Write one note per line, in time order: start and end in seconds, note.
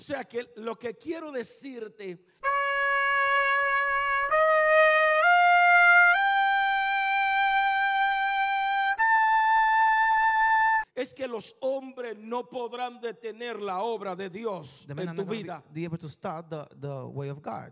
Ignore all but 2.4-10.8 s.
2.43 4.30 C#5
4.30 5.21 D#5
5.21 6.13 F5
6.13 8.95 G5
8.97 10.84 A5